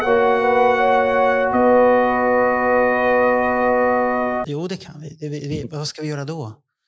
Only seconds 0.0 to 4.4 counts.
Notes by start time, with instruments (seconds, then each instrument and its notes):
0.00 tuba A#3, trombone F#4, horn C#5, trumpet F#5
0.40 horn B4
0.77 horn C#5
1.52 tuba B3, horn B4, trumpet D#5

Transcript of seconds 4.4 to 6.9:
Jo, det kan vi. Det, vi, vi vad ska vi göra då?